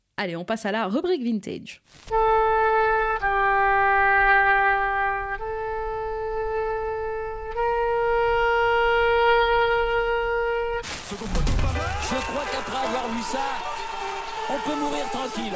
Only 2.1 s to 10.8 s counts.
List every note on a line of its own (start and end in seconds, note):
2.10 3.19 A4
3.20 5.38 G4
5.38 7.55 A4
7.55 10.82 A#4